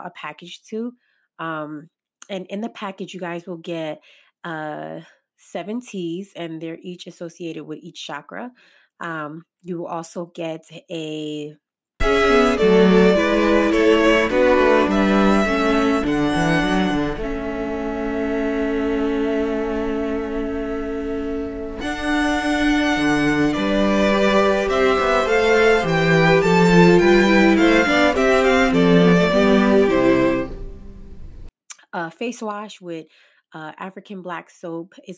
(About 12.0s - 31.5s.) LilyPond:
<<
  \new Staff \with { instrumentName = "violin" } { \time 4/4 \tempo 4 = 104 e''4 d''2 cis''4 | b'4 e''2 fis''4~ | fis''4 e''2.~ | e''1~ |
e''4 fis''2. | d''2 e''4 f''4 | g''4 a''4 g''4 f''4 | e''8 f''8 d''2 c''4 | }
  \new Staff \with { instrumentName = "violin" } { \time 4/4 gis'4 a'4 b'4 a'8 e'8 | fis'4 b'4 a'2~ | a'1~ | a'1~ |
a'1 | b'2 c''2~ | c''8 b'8 a'4 b'4 c''8 d''8 | g'4 a'4 g'2 | }
  \new Staff \with { instrumentName = "viola" } { \time 4/4 cis'8 b8 a4 e'2 | d'2 cis'4 d'4~ | d'4 cis'2.~ | cis'1~ |
cis'4 d'2.~ | d'4 g'2 a'4 | g'4. f'4 e'4 d'8 | c'4. b16 a16 b4 e'4 | }
  \new Staff \with { instrumentName = "cello" } { \time 4/4 cis'4 fis4 gis4 a4 | b8 a8 g4 a4 d8 e8 | fis8 d8 a2.~ | a1~ |
a4 d'2 d4 | g2 c'8 b8 a4 | e4 f4 g4 a8 b8 | c'4 f4 g4 c4 | }
>>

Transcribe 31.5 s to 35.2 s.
a face wash with uh, African black soap is